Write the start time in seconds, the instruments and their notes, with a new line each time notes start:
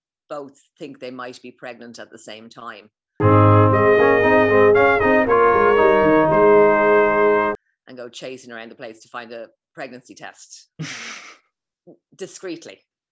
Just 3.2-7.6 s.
3.20 tuba G#2, trombone C4, horn D#4, trumpet G#4
3.71 tuba G#3, horn G#4, trumpet D#5
3.98 tuba A#3, trombone C#4
4.22 tuba C4, trombone D#4
4.48 tuba G#3, trombone C4
4.73 trombone C#4, tuba C#4, trumpet F5
4.99 tuba C4, trombone D#4, trumpet D#5
5.23 tuba A#3, trombone F4, horn A#4, trumpet C#5
5.53 tuba G#3
5.76 tuba G3, trombone D#4
6.02 tuba D#3
6.28 tuba G#3, horn G#4, trumpet C5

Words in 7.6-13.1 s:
and go chasing around the place to find a pregnancy test. Discreetly